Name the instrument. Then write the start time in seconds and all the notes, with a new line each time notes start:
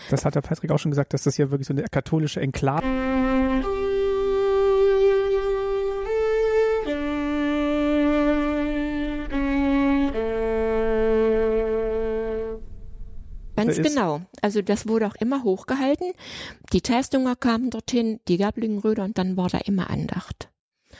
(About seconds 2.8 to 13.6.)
viola
2.80 C4
3.62 G4
6.05 A4
6.85 D4
9.31 C#4
10.13 A3